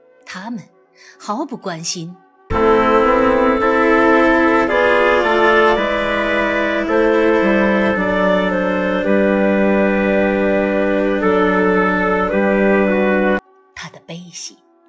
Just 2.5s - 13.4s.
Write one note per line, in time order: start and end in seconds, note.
2.50 3.02 A3
2.50 3.60 C4
2.50 3.60 E4
2.50 4.67 A4
3.02 3.56 B3
3.60 4.69 C4
3.60 4.67 E4
3.60 4.68 A4
4.67 5.22 B3
4.67 5.76 F4
4.67 5.22 G#4
4.67 6.85 D5
5.22 5.76 A3
5.22 5.76 A4
5.76 6.85 G#3
5.76 7.94 E4
5.76 6.85 B4
6.87 7.41 A3
6.87 9.04 A4
6.87 7.97 C5
7.41 7.95 G3
7.94 9.04 F#3
7.94 13.39 D4
7.94 8.50 D5
8.50 9.04 C5
9.04 11.22 G3
9.04 11.21 G4
9.04 11.22 B4
11.21 12.31 F#3
11.21 12.30 A4
11.21 12.29 A4
12.29 13.39 G3
12.29 12.86 G4
12.29 13.38 B4
12.89 13.39 F#4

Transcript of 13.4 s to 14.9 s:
她的悲喜